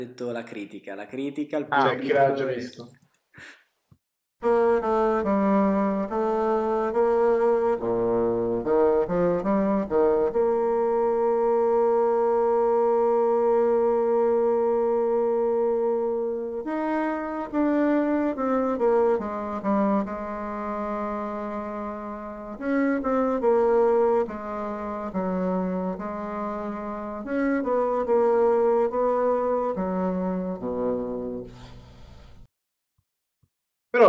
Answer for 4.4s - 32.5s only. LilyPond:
\new Staff \with { instrumentName = "bassoon" } { \time 4/4 \tempo 4 = 71 ais8 a8 g4 a4 ais4 | ais,4 dis8 f8 g8 dis8 ais4~ | ais1~ | ais2~ ais8 dis'4 d'8~ |
d'8 c'8 ais8 gis8 g8 gis4.~ | gis4. cis'8 c'8 ais4 gis8~ | gis8 fis4 gis4. cis'8 b8 | ais4 b4 fis4 b,4 | }